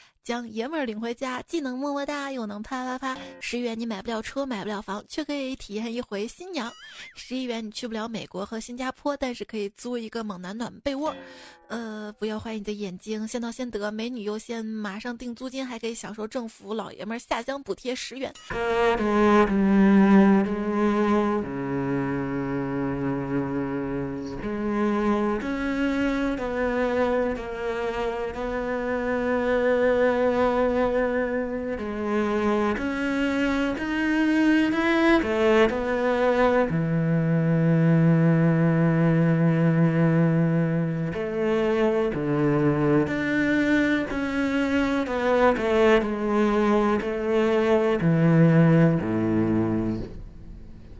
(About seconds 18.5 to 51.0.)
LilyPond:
\new Staff \with { instrumentName = "cello" } { \time 4/4 \tempo 4 = 61 ais8 gis8 g4 gis4 cis4~ | cis2 gis4 cis'4 | b4 ais4 b2~ | b4. gis4 cis'4 dis'8~ |
dis'8 e'8 a8 b4 e4.~ | e2. a4 | d4 d'4 cis'4 b8 a8 | gis4 a4 e4 a,4 | }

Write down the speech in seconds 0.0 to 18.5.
将爷们儿领回家，既能么么哒，又能啪啪啪。十元你买不了车，买不了房，却可以体验一回新娘。十一元你去不了美国和新加坡，但是可以租一个猛男暖被窝。呃，不要怀疑你的眼睛，先到先得，美女优先，马上定租金，还可以享受政府老爷们儿下乡补贴十元。